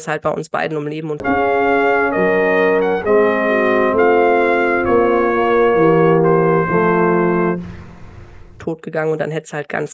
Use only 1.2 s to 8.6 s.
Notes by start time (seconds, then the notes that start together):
1.20 C#4 G#4 F5
1.27 C#4
2.11 F#3 A#4 D#5
2.81 F#5
3.01 G#3 C4 G#4 D#5
3.49 F#4
3.92 A3 F4 F5
4.85 A#3 C#5
5.32 A#3
5.75 E3 G4
6.23 C5
6.67 F3 A3 F4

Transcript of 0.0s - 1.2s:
es halt bei uns beiden um Leben und